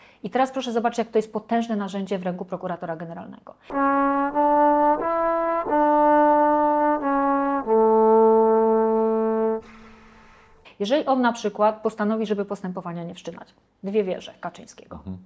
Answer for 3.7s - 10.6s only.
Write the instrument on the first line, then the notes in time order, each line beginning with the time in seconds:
trombone
3.70 C#4
4.33 D4
5.00 E4
5.69 D4
7.00 C#4
7.64 A3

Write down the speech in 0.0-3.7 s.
I teraz proszę zobaczyć, jak to jest potężne narzędzie w ręku prokuratora generalnego.